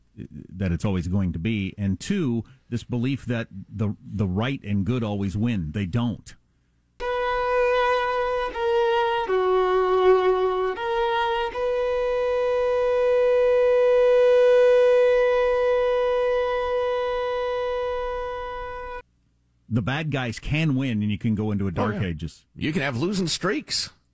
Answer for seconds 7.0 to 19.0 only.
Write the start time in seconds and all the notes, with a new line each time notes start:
7.00 B4
8.53 A#4
9.27 F#4
10.76 A#4
11.53 B4